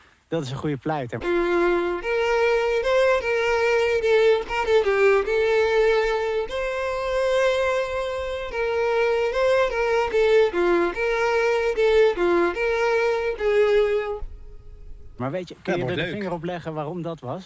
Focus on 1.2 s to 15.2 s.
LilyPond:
\new Staff \with { instrumentName = "violin" } { \time 4/4 \tempo 4 = 148 f'2 ais'2 | c''4 ais'2 a'4 | ais'8 a'8 g'4 a'2~ | a'4 c''2.~ |
c''2 ais'2 | c''4 ais'4 a'4 f'4 | ais'2 a'4 f'4 | ais'2 gis'2 | }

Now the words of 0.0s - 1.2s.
dat is een goede pleiter.